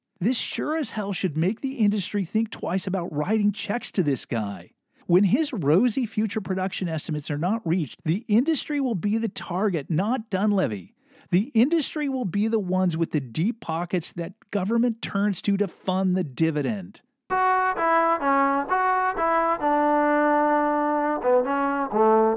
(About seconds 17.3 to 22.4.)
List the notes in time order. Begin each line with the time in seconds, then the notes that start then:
17.30 F#4
17.76 E4
18.20 C#4
18.69 F#4
19.17 E4
19.60 D4
21.22 B3
21.43 C#4
21.92 A3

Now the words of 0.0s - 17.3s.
This sure as hell should make the industry think twice about writing checks to this guy. When his rosy future production estimates are not reached, the industry will be the target, not Dunleavy. The industry will be the ones with the deep pockets that government turns to to fund the dividend.